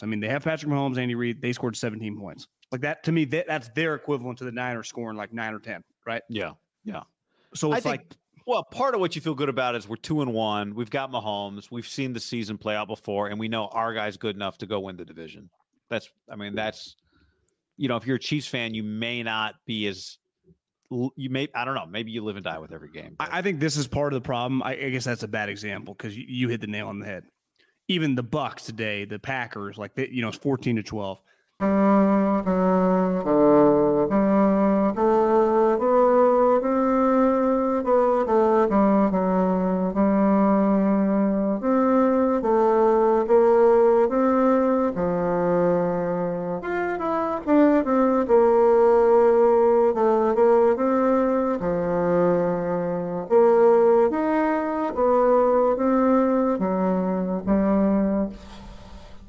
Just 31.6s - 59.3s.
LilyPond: \new Staff \with { instrumentName = "bassoon" } { \time 4/4 \tempo 4 = 72 g4 fis4 d4 g4 | a4 b4 c'4. b8 | a8 g8 fis4 g2 | c'4 a4 ais4 c'4 |
f2 f'8 e'8 d'8 c'8 | ais2 a8 ais8 c'4 | f2 ais4 dis'4 | b4 c'4 fis4 g4 | }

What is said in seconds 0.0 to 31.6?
I mean, they have Patrick Mahomes, Andy Reid. They scored 17 points. Like that to me, that, that's their equivalent to the Niners scoring like nine or 10, right? Yeah. Yeah. So it's think, like, well, part of what you feel good about is we're two and one. We've got Mahomes. We've seen the season play out before, and we know our guy's good enough to go win the division. That's, I mean, that's, you know, if you're a Chiefs fan, you may not be as you may I don't know maybe you live and die with every game. I, I, think this is part of the problem. I, I guess that's a bad example because you, you, hit the nail on the head even the Bucks today, the Packers, like they, you know, it's 14 to 12.